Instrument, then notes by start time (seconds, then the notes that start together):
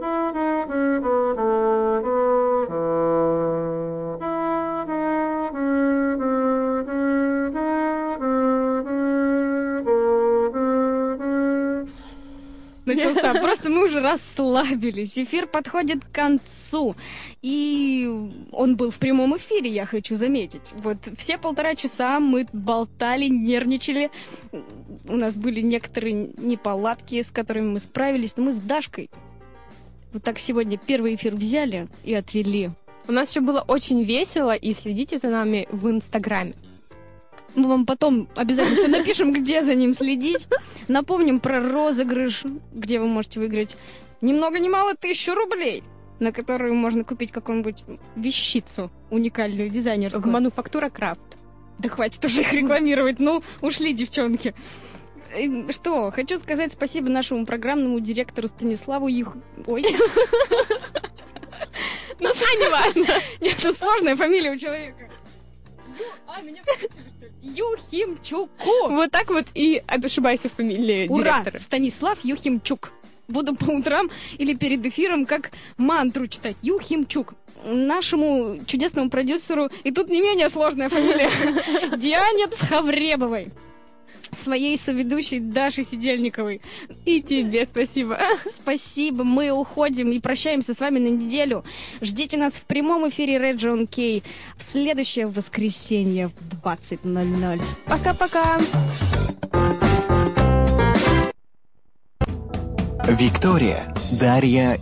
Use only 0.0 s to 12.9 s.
bassoon
0.00 E4
0.33 D#4
0.68 C#4
1.01 B3
1.35 A3
2.02 B3
2.67 E3
4.19 E4
4.86 D#4
5.52 C#4
6.18 C4
6.85 C#4
7.53 D#4
8.19 C4
8.83 C#4
9.84 A#3
10.51 C4
11.17 C#4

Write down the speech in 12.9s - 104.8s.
начался? Просто мы уже расслабились. Эфир подходит к концу. И он был в прямом эфире, я хочу заметить. Вот все полтора часа мы болтали, нервничали. У нас были некоторые неполадки, с которыми мы справились. Но мы с Дашкой вот так сегодня первый эфир взяли и отвели. У нас еще было очень весело, и следите за нами в Инстаграме. Мы вам потом обязательно все напишем, где за ним следить. Напомним про розыгрыш, где вы можете выиграть ни много ни мало тысячу рублей, на которую можно купить какую-нибудь вещицу уникальную, дизайнерскую. Мануфактура Крафт. Да хватит уже их рекламировать. Ну, ушли девчонки. Эм, Что, хочу сказать спасибо нашему программному директору Станиславу Юх... Ой. Ну, не важно. Нет, ну сложная фамилия у человека. Юхимчуку. Вот так вот и ошибайся в фамилии Ура! директора. Станислав Юхимчук. Буду по утрам или перед эфиром как мантру читать. Юхимчук. Нашему чудесному продюсеру, и тут не менее сложная фамилия, Диане Цхавребовой. Своей соведущей Даши Сидельниковой. И тебе спасибо. Спасибо, мы уходим и прощаемся с вами на неделю. Ждите нас в прямом эфире Region K в следующее воскресенье в 20.00. Пока-пока. Виктория, Дарья